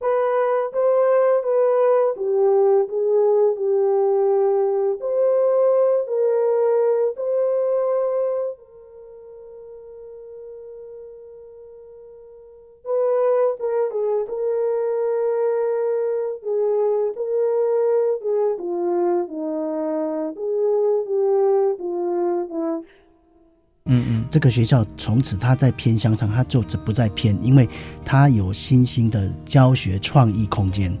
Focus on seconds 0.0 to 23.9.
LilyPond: \new Staff \with { instrumentName = "horn" } { \time 4/4 \tempo 4 = 84 b'4 c''4 b'4 g'4 | gis'4 g'2 c''4~ | c''8 ais'4. c''2 | ais'1~ |
ais'2 b'4 ais'8 gis'8 | ais'2. gis'4 | ais'4. gis'8 f'4 dis'4~ | dis'8 gis'4 g'4 f'4 e'8 | }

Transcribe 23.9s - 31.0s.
嗯嗯这个学校从此它在偏乡上，它就不再偏，因为它有新兴的教学创意空间。